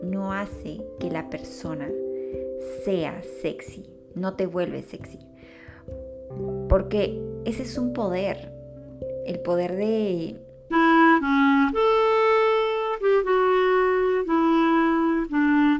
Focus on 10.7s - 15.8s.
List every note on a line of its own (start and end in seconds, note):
10.70 11.20 E4
11.20 11.71 C#4
11.72 12.99 A4
13.00 13.23 G4
13.23 14.24 F#4
14.24 15.26 E4
15.29 15.80 D4